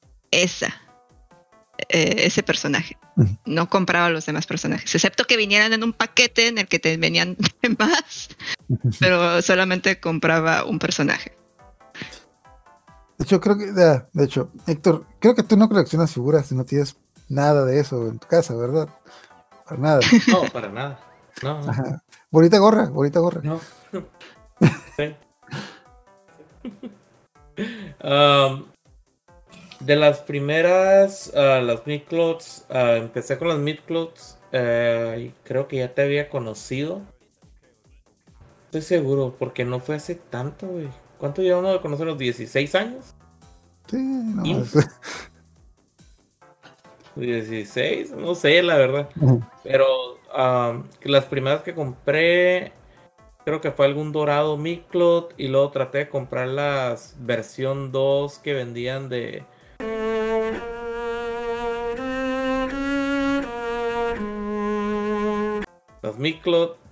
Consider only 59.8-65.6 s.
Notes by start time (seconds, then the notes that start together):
59.80 A3
60.57 A#3
61.97 C4
62.70 C#4
63.43 A#3
64.17 G#3